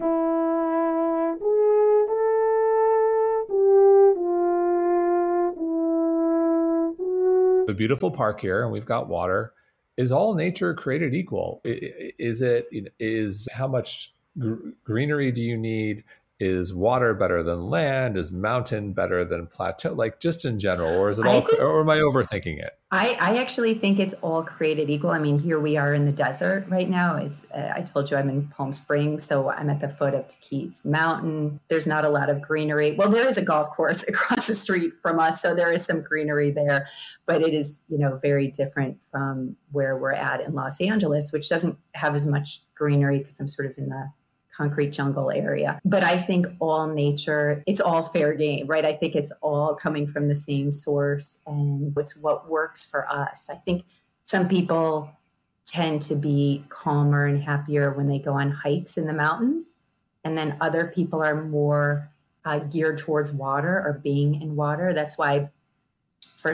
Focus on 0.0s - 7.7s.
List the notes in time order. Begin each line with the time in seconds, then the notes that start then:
0.00 E4
1.40 G#4
2.08 A4
3.49 G4
4.15 F4
5.56 E4
6.98 F#4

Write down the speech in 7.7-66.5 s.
a beautiful park here, and we've got water. Is all nature created equal? Is it is how much greenery do you need? Is water better than land? Is mountain better than plateau? Like just in general, or is it all, think, or am I overthinking it? I, I actually think it's all created equal. I mean, here we are in the desert right now. As uh, I told you, I'm in Palm Springs, so I'm at the foot of Tahquitz Mountain. There's not a lot of greenery. Well, there is a golf course across the street from us, so there is some greenery there, but it is, you know, very different from where we're at in Los Angeles, which doesn't have as much greenery because I'm sort of in the concrete jungle area. But I think all nature, it's all fair game, right? I think it's all coming from the same source and it's what works for us. I think some people tend to be calmer and happier when they go on hikes in the mountains. And then other people are more uh, geared towards water or being in water. That's why for